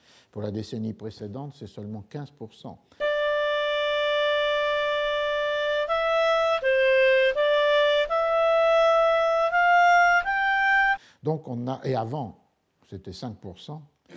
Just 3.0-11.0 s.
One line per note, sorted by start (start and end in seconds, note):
3.00 5.88 D5
5.88 6.60 E5
6.61 7.34 C5
7.34 8.07 D5
8.09 9.51 E5
9.51 10.23 F5
10.24 10.96 G5